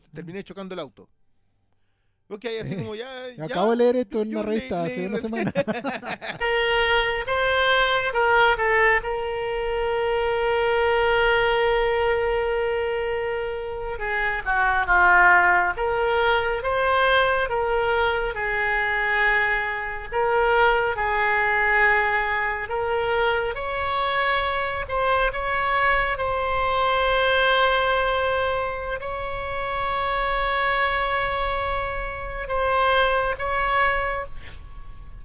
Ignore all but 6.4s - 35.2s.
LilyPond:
\new Staff \with { instrumentName = "oboe" } { \time 4/4 \tempo 4 = 69 ais'4 c''4 ais'8 a'8 ais'4~ | ais'1~ | ais'8. gis'8 fis'8 f'4 ais'4 c''16~ | c''8. ais'4 gis'2 ais'16~ |
ais'8. gis'2 ais'4 cis''16~ | cis''4~ cis''16 c''8 cis''4 c''4~ c''16~ | c''2 cis''2~ | cis''2 c''4 cis''4 | }